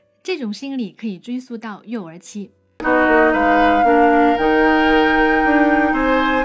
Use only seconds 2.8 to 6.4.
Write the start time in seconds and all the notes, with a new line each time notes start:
2.80 B3 D#4 F#4 D#5
3.07 A#3
3.32 G#3 B4 F5
3.83 A#3 D4 A#4
4.37 D#3 D#4 G5
5.44 D4
5.92 C4 C5 G#5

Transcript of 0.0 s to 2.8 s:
这种心理可以追溯到幼儿期，